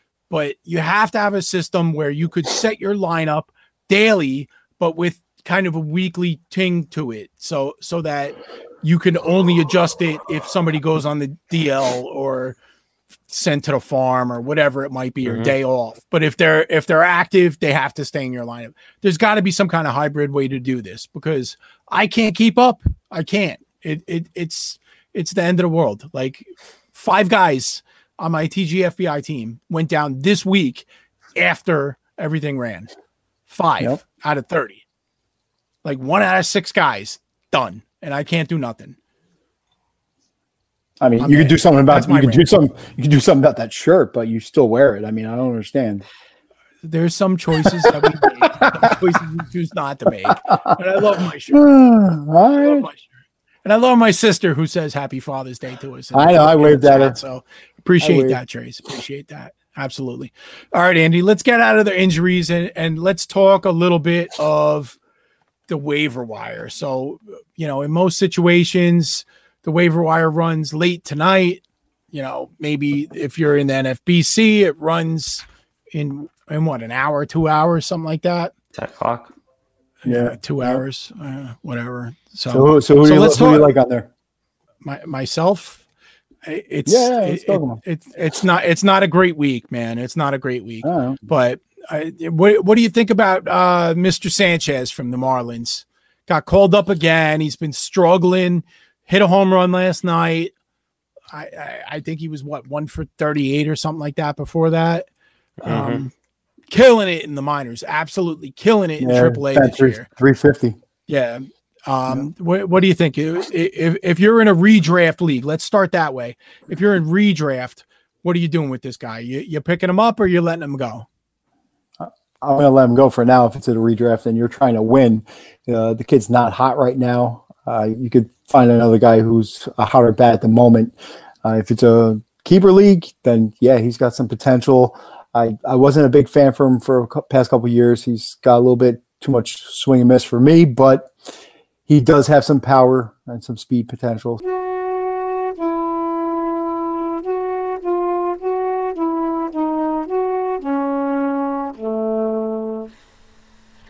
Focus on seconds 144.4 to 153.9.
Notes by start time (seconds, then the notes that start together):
144.40 F#4
145.54 E4
147.21 F#4
147.79 F4
148.38 F#4
148.93 E4
149.50 D#4
150.06 F#4
150.59 C#4
151.74 A3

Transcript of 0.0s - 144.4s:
but you have to have a system where you could set your lineup daily, but with kind of a weekly ting to it. So so that you can only adjust it if somebody goes on the DL or sent to the farm or whatever it might be or Mhm. day off. But if they're if they're active, they have to stay in your lineup. There's got to be some kind of hybrid way to do this because I can't keep up. I can't. It it it's it's the end of the world. Like five guys on my TGFBI team went down this week after everything ran. Five Yep. out of 30. Like one out of six guys done. And I can't do nothing. I mean, you could do something about you could do some you could do something about that shirt, but you still wear it. I mean, I don't understand. There's some choices that we make, some choices we choose not to make. And I love my shirt. I love my shirt. And I love my sister who says Happy Father's Day to us. I know, I waved at her. So appreciate that, Trace. Appreciate that. Absolutely. All right, Andy, let's get out of the injuries and, and let's talk a little bit of the waiver wire. So, you know, in most situations, the waiver wire runs late tonight. You know, maybe if you're in the NFBC, it runs in in what an hour, two hours, something like that. 10 o'clock. Yeah. two hours, uh, whatever. So, So, who- so who, So do you, let's who do you like on there? my, myself, it's Yeah, yeah, it- it- it's it's not it's not a great week, man. It's not a great week. I. But I, what what do you think about uh, Mr. Sanchez from the Marlins? Got called up again. He's been struggling. Hit a home run last night. I I, I think he was what one for thirty eight or something like that before that. Um, killing it in the minors, absolutely killing it in Yeah, AAA about this three, year. 350. Yeah. Um, what, what do you think? If, if if you're in a redraft league, let's start that way. If you're in redraft, what are you doing with this guy? You you picking him up or you're letting him go? I'm going to let him go for now if it's a redraft and you're trying to win. Uh, the kid's not hot right now. Uh, you could find another guy who's a hotter bat at the moment. Uh, if it's a keeper league, then yeah, he's got some potential. I, I wasn't a big fan for him for a past couple years. He's got a little bit too much swing and miss for me, but he does have some power and some speed potential.